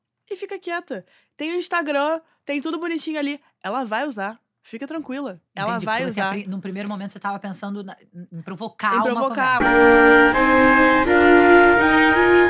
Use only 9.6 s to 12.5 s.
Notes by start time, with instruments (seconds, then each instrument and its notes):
9.60 double bass A#3, viola D4, trumpet A#4, clarinet G5
10.32 double bass C4, viola D#4, trumpet C5, clarinet G#5
11.05 double bass D4, viola F4, trumpet A#4, clarinet F5
11.77 viola D#4, double bass D#4, clarinet G5
12.14 viola F4, clarinet G#5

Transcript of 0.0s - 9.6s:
e fica quieta. Tem o Instagram, tem tudo bonitinho ali. Ela vai usar. Fica tranquila. Ela Entendi, vai usar. apri- num primeiro momento, você tava pensando na- em provocar, Em uma provocar conversa.